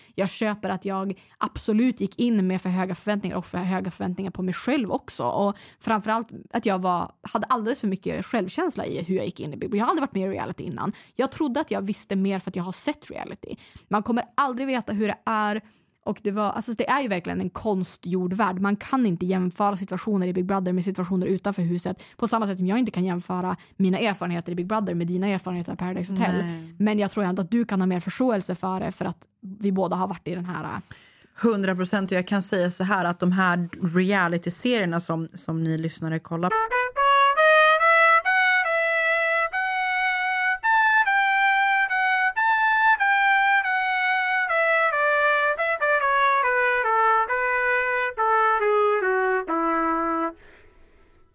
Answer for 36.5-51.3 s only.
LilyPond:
\new Staff \with { instrumentName = "trumpet" } { \time 4/4 \tempo 4 = 139 a'8 b'8 cis''4 dis''4 e''4 | fis''4 e''2 fis''4~ | fis''4. a''4 g''4.~ | g''8 fis''4 a''4. g''4~ |
g''8 fis''2 e''4 d''8~ | d''4 e''8 d''8 cis''4 b'4 | a'4 b'2 a'4 | gis'4 fis'4 e'2 | }